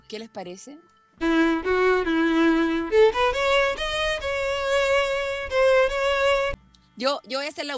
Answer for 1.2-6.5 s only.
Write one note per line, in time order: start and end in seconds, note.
1.20 1.63 E4
1.64 2.05 F#4
2.05 2.90 E4
2.90 3.12 A4
3.13 3.33 B4
3.33 3.76 C#5
3.77 4.20 D#5
4.20 5.49 C#5
5.50 5.89 C5
5.89 6.53 C#5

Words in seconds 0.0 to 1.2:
¿Qué les parece?